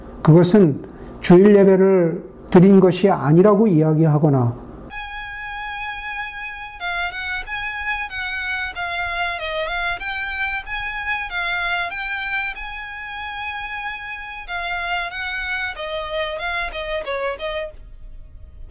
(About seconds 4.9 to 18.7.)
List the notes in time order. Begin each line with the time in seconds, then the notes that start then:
4.90 G#5
6.79 F5
7.11 F#5
7.46 G#5
8.09 F#5
8.75 F5
9.39 D#5
9.67 F5
9.99 G5
10.66 G#5
11.29 F5
11.90 G5
12.55 G#5
14.47 F5
15.10 F#5
15.75 D#5
16.38 F5
16.72 D#5
17.05 C#5
17.38 D#5